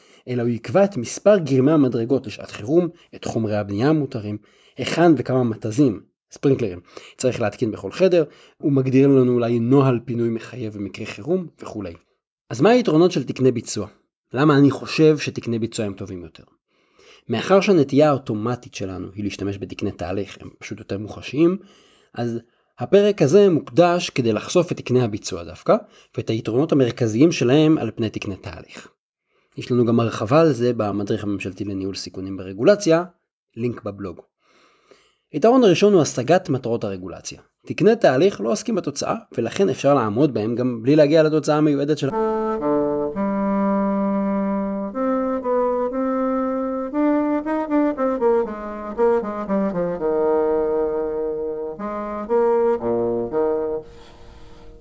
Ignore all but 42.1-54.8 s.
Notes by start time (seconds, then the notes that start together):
42.10 A3
42.58 D3
43.14 G3
44.92 C4
45.41 B3
45.90 C4
46.91 D4
47.44 D#4
47.68 D4
47.96 C4
48.19 A#3
48.44 G#3
48.96 A#3
49.21 G#3
49.47 G3
49.72 F3
49.98 D#3
51.77 G#3
52.27 A#3
52.79 A#2
53.30 D#3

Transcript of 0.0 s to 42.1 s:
אלא הוא יקבע את מספר גרמי המדרגות לשעת חירום, את חומרי הבנייה המותרים, היכן וכמה מתזים, ספרינקלרים צריך להתקין בכל חדר, הוא מגדיר לנו אולי נוהל פינוי מחייב במקרה חירום וכולי. אז מה היתרונות של תקני ביצוע? למה אני חושב שתקני ביצוע הם טובים יותר? מאחר שהנטייה האוטומטית שלנו היא להשתמש בתקני תהליך, הם פשוט יותר מוחשיים, אז הפרק הזה מוקדש כדי לחשוף את תקני הביצוע דווקא, ואת היתרונות המרכזיים שלהם על פני תקני תהליך. יש לנו גם הרחבה על זה במדריך הממשלתי לניהול סיכונים ברגולציה, לינק בבלוג. יתרון הראשון הוא השגת מטרות הרגולציה. תקני תהליך לא עוסקים בתוצאה, ולכן אפשר לעמוד בהם גם בלי להגיע לתוצאה המיועדת של